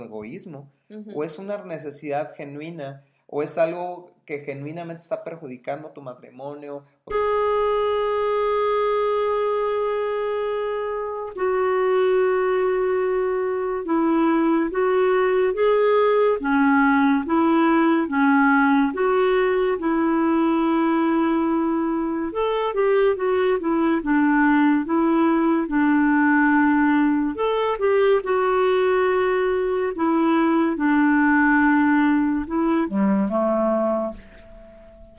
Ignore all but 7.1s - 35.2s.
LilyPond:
\new Staff \with { instrumentName = "clarinet" } { \time 4/4 \tempo 4 = 71 gis'1~ | gis'4 fis'2. | e'4 fis'4 gis'4 cis'4 | e'4 cis'4 fis'4 e'4~ |
e'2 a'8 g'8 fis'8 e'8 | d'4 e'4 d'2 | a'8 g'8 fis'2 e'4 | d'2 e'8 g8 a4 | }